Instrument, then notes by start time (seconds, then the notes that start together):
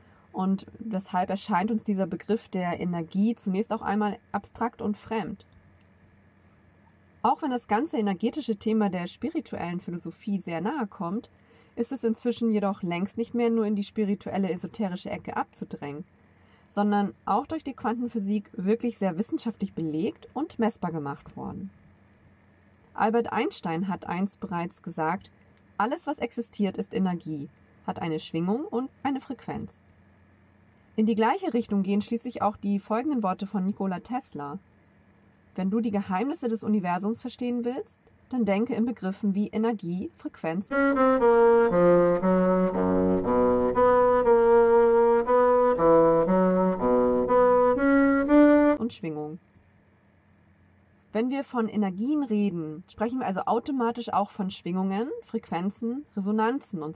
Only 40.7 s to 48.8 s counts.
bassoon
40.70 C#4
40.95 C4
41.19 A#3
41.69 F3
42.21 F#3
42.72 F#2
43.22 B2
43.73 B3
44.24 A#3
45.25 B3
45.76 E3
46.26 F#3
46.78 B2
47.27 B3
47.75 C#4
48.26 D4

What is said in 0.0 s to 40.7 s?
und deshalb erscheint uns dieser Begriff der Energie zunächst auch einmal abstrakt und fremd. Auch wenn das ganze energetische Thema der spirituellen Philosophie sehr nahe kommt, ist es inzwischen jedoch längst nicht mehr nur in die spirituelle esoterische Ecke abzudrängen, sondern auch durch die Quantenphysik wirklich sehr wissenschaftlich belegt und messbar gemacht worden. Albert Einstein hat einst bereits gesagt, alles, was existiert, ist Energie, hat eine Schwingung und eine Frequenz. In die gleiche Richtung gehen schließlich auch die folgenden Worte von Nikola Tesla. Wenn du die Geheimnisse des Universums verstehen willst, dann denke in Begriffen wie Energie, Frequenz